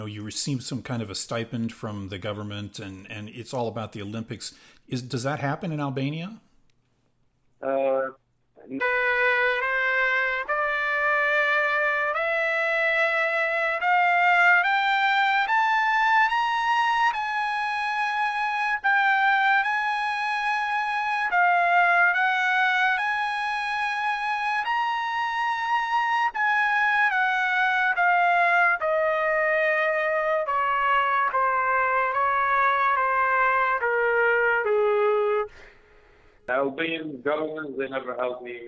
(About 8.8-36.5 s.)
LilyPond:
\new Staff \with { instrumentName = "trumpet" } { \time 4/4 \tempo 4 = 72 b'4 c''4 d''2 | e''2 f''4 g''4 | a''4 ais''4 gis''2 | g''4 gis''2 f''4 |
fis''4 gis''2 ais''4~ | ais''4 gis''4 fis''4 f''4 | dis''2 cis''4 c''4 | cis''4 c''4 ais'4 gis'4 | }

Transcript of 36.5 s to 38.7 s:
albanian government they never help me in